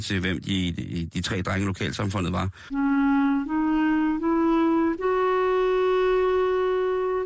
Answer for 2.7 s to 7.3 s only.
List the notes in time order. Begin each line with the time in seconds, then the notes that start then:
2.70 C#4
3.45 D#4
4.18 E4
4.98 F#4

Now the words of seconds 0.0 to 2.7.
til, hvem de, de, de tre drenge i lokalsamfundet var.